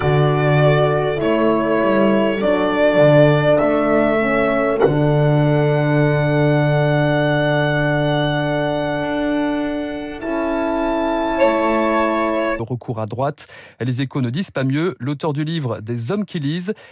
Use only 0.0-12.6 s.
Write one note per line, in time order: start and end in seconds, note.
0.00 1.21 D3
0.00 1.17 F#4
0.00 11.38 A4
0.00 1.19 D5
1.17 1.81 A3
1.17 2.37 E4
1.17 2.40 C#5
1.81 2.41 G3
2.40 2.97 F#3
2.40 4.19 D4
2.40 3.58 D5
2.97 3.57 D3
3.58 4.81 A3
3.58 4.79 E5
4.19 4.79 C#4
4.79 9.02 D3
4.79 10.19 D4
4.79 10.20 F#5
9.02 10.21 D4
10.19 11.42 C#4
10.19 12.59 E4
10.19 12.59 A5
11.38 12.59 A3
11.38 12.58 C#5